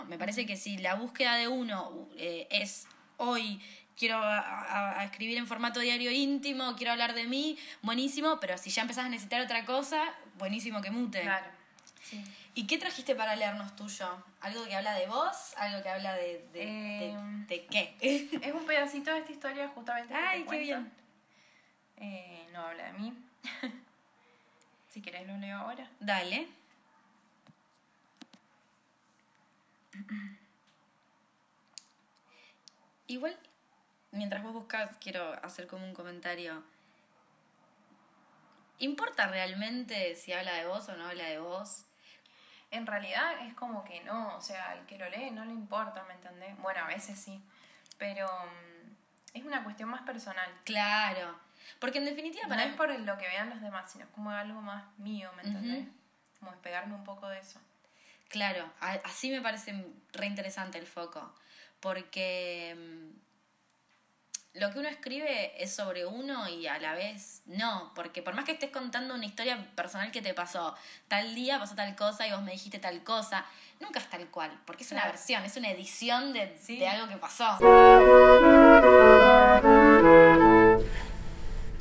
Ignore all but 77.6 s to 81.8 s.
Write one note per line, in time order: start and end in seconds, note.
77.60 78.00 A#3
77.60 78.38 F#4
77.60 77.98 C#5
77.60 77.98 F#5
77.98 78.39 B3
77.98 78.58 B4
77.98 78.38 D#5
78.38 78.79 C#4
78.38 78.78 E4
78.38 78.81 E5
78.61 78.81 A#4
78.80 78.98 B3
78.80 79.20 F#4
78.80 79.61 B4
78.80 79.19 D#5
78.98 79.18 A3
79.19 79.59 G#3
79.19 79.60 B3
79.19 79.39 E5
79.39 79.59 D#5
79.60 80.01 A3
79.60 79.78 C#4
79.60 80.03 A4
79.60 79.99 C#5
79.78 79.96 D4
79.96 80.40 E3
79.96 80.76 E4
79.96 80.39 B4
80.03 80.38 G#4
80.38 80.80 A2
80.38 80.78 A4
80.38 80.79 A4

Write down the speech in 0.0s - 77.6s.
Me parece que si la búsqueda de uno eh, es hoy quiero a- a- a escribir en formato diario íntimo, quiero hablar de mí, buenísimo, pero si ya empezás a necesitar otra cosa, buenísimo que mute. Claro, sí. ¿Y qué trajiste para leernos tuyo? ¿Algo que habla de vos? ¿Algo que habla de, de, de- Em. de qué? Es un pedacito de esta historia justamente que te Ay, qué bien. Eh, no habla de mí. si querés lo leo ahora. Dale. Igual, mientras vos buscas, quiero hacer como un comentario. ¿Importa realmente si habla de vos o no habla de vos? En realidad es como que no, o sea, al que lo lee no le importa, ¿me entendés? Bueno, a veces sí, pero mm, es una cuestión más personal. Claro. Porque en definitiva No para es por lo que vean los demás, sino es como algo más mío, ¿me entendés? Como despegarme un poco de eso. Claro, a- así me parece re interesante el foco, porque mm, lo que uno escribe es sobre uno y a la vez no, porque por más que estés contando una historia personal que te pasó, tal día pasó tal cosa y vos me dijiste tal cosa, nunca es tal cual, porque es una Claro. versión, es una edición de, Sí. de algo que pasó.